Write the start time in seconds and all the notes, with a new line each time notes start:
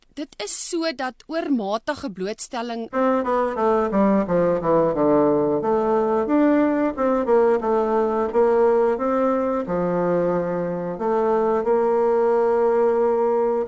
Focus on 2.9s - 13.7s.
2.92 C4
3.24 B3
3.55 A3
3.91 G3
4.27 F3
4.61 E3
4.94 D3
5.61 A3
6.26 D4
6.96 C4
7.25 A#3
7.60 A3
8.32 A#3
8.97 C4
9.66 F3
10.98 A3
11.63 A#3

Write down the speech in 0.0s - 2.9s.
dit is so dat oormatige blootstelling